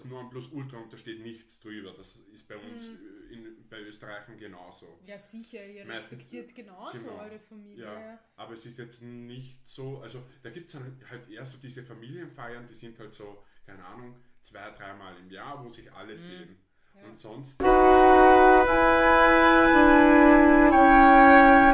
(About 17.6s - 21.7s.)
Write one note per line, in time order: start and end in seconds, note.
17.60 18.66 D#4
17.60 18.63 F#4
17.60 20.70 B4
17.60 18.64 F#5
18.66 19.69 E4
18.66 21.73 E4
18.66 20.71 G#5
19.72 20.74 D4
20.70 21.73 C#4
20.70 21.73 C#5
20.70 21.73 G5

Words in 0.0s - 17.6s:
Nonplusultra und da steht nichts drüber. Das ist bei uns äh, in, bei Österreichern genauso. Ja, sicher, ihr Meistens, respektiert genauso genau. eure Familie. Ja, aber es ist jetzt nicht so, also da gibt es halt eher so diese Familienfeiern, die sind halt so, keine Ahnung, zwei, dreimal im Jahr, wo sich alle sehen. Ja. Und sonst